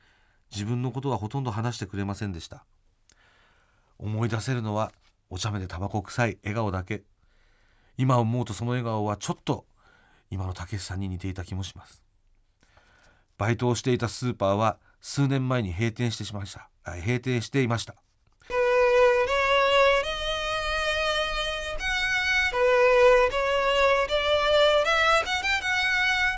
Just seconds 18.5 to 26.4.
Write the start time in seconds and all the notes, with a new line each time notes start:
18.50 B4
19.27 C#5
20.03 D#5
21.79 F#5
22.52 B4
23.31 C#5
24.08 D5
24.85 E5
25.26 F#5
25.42 G5
25.60 F#5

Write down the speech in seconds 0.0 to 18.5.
自分のことはほとんど話してくれませんでした。思い出せるのはお茶目でタバコ臭い笑顔だけ。今思うとその笑顔はちょっと今のたけしさんに似ていた気もします。バイトをしていたスーパーは数年前に閉店してしまいました。閉店していました。